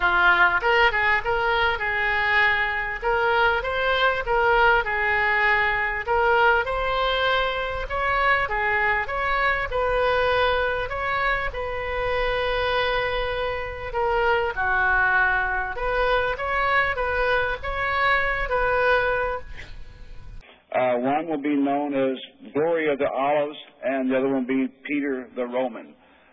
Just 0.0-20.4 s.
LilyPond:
\new Staff \with { instrumentName = "oboe" } { \time 4/4 \tempo 4 = 99 f'4 ais'8 gis'8 ais'4 gis'4~ | gis'4 ais'4 c''4 ais'4 | gis'2 ais'4 c''4~ | c''4 cis''4 gis'4 cis''4 |
b'2 cis''4 b'4~ | b'2. ais'4 | fis'2 b'4 cis''4 | b'4 cis''4. b'4. | }